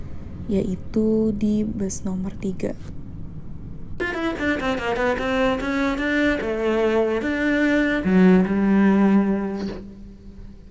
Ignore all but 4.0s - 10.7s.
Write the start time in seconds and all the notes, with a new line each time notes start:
4.00 F4
4.14 E4
4.39 D4
4.60 C4
4.78 A#3
4.96 B3
5.18 C4
5.60 C#4
5.98 D4
6.40 A3
7.22 D4
8.04 F#3
8.45 G3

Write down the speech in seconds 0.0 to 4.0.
yaitu di bus nomor 3.